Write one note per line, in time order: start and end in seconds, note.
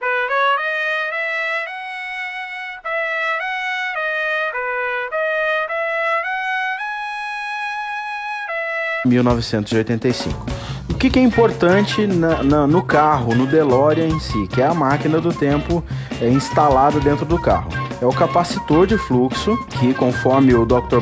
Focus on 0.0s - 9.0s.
0.01 0.28 B4
0.28 0.57 C#5
0.57 1.11 D#5
1.11 1.66 E5
1.66 2.79 F#5
2.84 3.40 E5
3.40 3.95 F#5
3.95 4.51 D#5
4.53 5.09 B4
5.11 5.68 D#5
5.68 6.23 E5
6.23 6.78 F#5
6.78 8.48 G#5
8.48 9.04 E5